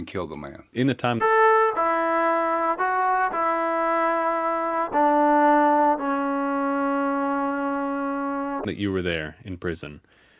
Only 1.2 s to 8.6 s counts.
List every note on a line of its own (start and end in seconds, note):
1.20 1.72 A4
1.75 2.78 E4
2.78 3.31 F#4
3.32 4.91 E4
4.93 5.98 D4
5.98 8.63 C#4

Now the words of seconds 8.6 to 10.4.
that you were there in prison,